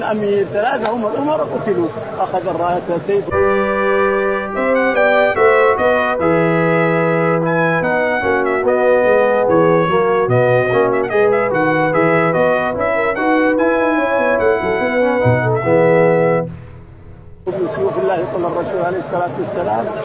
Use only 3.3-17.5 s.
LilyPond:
<<
  \new Staff \with { instrumentName = "trumpet" } { \time 4/4 \tempo 4 = 146 d''2. e''8 fis''8 | g''4 e''4 dis''4 e''4~ | e''2 gis''4 fis''4~ | fis''8 e''8 dis''2 cis''4~ |
cis''4 dis''4. e''16 fis''16 dis''8 e''8 | fis''4 e''4 dis''4 e''4 | fis''4 gis''2 fis''4~ | fis''4.~ fis''16 e''2~ e''16 | }
  \new Staff \with { instrumentName = "horn" } { \time 4/4 b'2. c''4 | d''4 c''4 b'2~ | b'1 | fis'2 gis'2 |
fis'2. b'4~ | b'2.~ b'8 ais'8 | b'2 cis''4. a'8 | b'4. a'8 gis'2 | }
  \new Staff \with { instrumentName = "trombone" } { \time 4/4 g'1~ | g'4 fis'2 gis'4~ | gis'2 e'4 dis'4 | cis'4 b2. |
ais4 b4 cis'4 gis'4 | fis'4 gis'4 fis'4 e'4 | fis'4 e'2.~ | e'8 cis'8 dis'4 b2 | }
  \new Staff \with { instrumentName = "tuba" } { \time 4/4 g2. c'4 | b4 a4 b4 e4~ | e2. b4 | ais4 b4 gis4 e4 |
fis4 b,4 ais4 gis4 | dis4 e4 b4 cis'4 | dis'4 e'8 dis'8 cis'8 b8 a8 fis8 | b4 b,4 e2 | }
>>